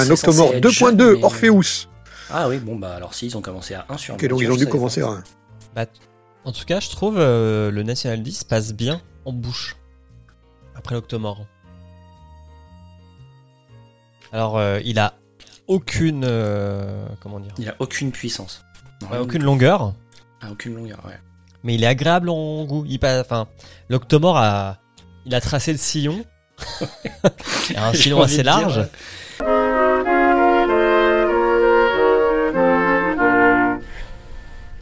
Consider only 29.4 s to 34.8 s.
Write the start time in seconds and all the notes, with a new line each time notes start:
29.40 C4 D#4 G#4 D#5
29.74 F#4
30.03 C#4 F4 G#4 F5
30.36 A#4
30.66 A3 C5 D#5
31.27 A#3 A#4 C#5
31.61 C5
31.88 D#3 F#4 C#5
32.24 D#4
32.52 F3 C4 A4 C5
32.83 C#4
33.01 D#4
33.16 A#2 D4 F4 A#4